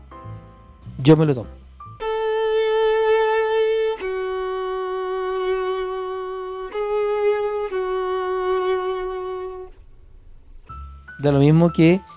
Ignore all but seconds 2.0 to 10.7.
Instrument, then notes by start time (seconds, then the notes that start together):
violin
2.00 A4
4.00 F#4
6.72 G#4
7.70 F#4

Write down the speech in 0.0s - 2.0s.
yo me lo tomo.